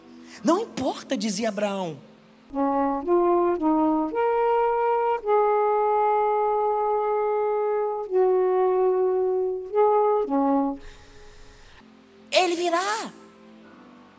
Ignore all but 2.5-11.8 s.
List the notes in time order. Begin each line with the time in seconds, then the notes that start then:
2.50 C#4
3.03 F4
3.57 D#4
4.11 A#4
5.22 G#4
8.06 F#4
9.70 G#4
10.24 C#4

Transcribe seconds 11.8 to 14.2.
ele virá.